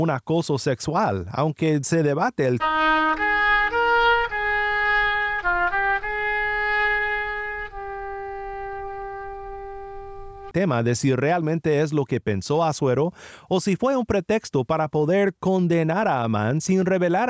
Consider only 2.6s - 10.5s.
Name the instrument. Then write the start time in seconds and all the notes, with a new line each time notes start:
oboe
2.60 D#4
3.17 G#4
3.71 A#4
4.30 G#4
5.43 F4
5.70 G4
6.02 G#4
7.70 G4